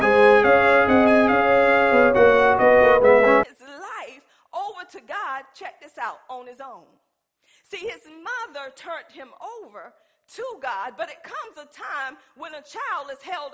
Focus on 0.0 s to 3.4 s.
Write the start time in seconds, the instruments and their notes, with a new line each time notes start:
0.00 tuba G#3, trombone G#4, horn C5, trumpet G#5
0.41 tuba C#4, horn C#5, trumpet F5
0.86 tuba C4, horn D#5, trumpet F#5
1.06 trumpet G#5
1.28 tuba C#4, horn C#5, trumpet F5
1.91 tuba B3
2.14 tuba A#3, trombone F#4, trumpet F#5
2.58 tuba B3, horn B4, trumpet D#5
2.82 tuba A#3
3.01 tuba G#3, trombone B3, trumpet E5
3.24 trombone C#4